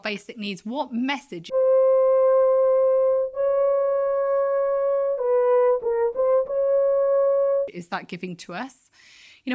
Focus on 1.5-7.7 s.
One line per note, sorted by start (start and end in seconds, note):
1.50 3.33 C5
3.33 5.18 C#5
5.18 5.80 B4
5.82 6.13 A#4
6.15 6.46 C5
6.46 7.68 C#5